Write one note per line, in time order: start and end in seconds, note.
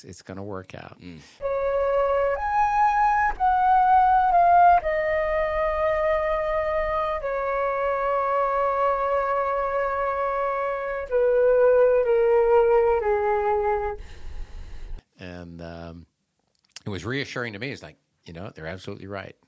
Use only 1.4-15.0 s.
1.40 2.35 C#5
2.35 3.32 G#5
3.37 4.31 F#5
4.31 4.80 F5
4.81 7.21 D#5
7.21 11.08 C#5
11.09 12.04 B4
12.04 13.00 A#4
13.00 13.97 G#4